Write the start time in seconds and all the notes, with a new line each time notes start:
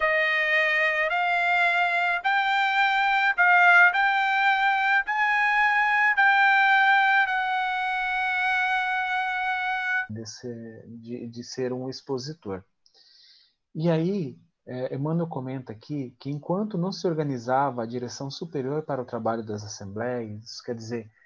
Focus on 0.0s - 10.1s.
0.00 D#5
1.09 F5
2.23 G5
3.36 F5
3.93 G5
5.05 G#5
6.16 G5
7.26 F#5